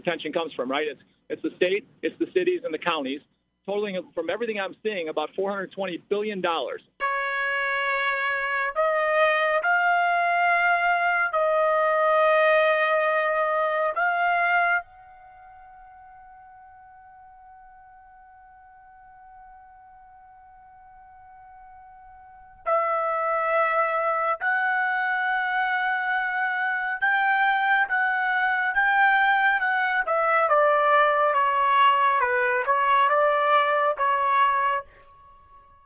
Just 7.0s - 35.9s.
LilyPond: \new Staff \with { instrumentName = "trumpet" } { \time 4/4 \tempo 4 = 69 cis''2 dis''4 f''4~ | f''4 dis''2. | f''4 fis''2.~ | fis''1~ |
fis''2 e''2 | fis''2. g''4 | fis''4 g''4 fis''8 e''8 d''4 | cis''4 b'8 cis''8 d''4 cis''4 | }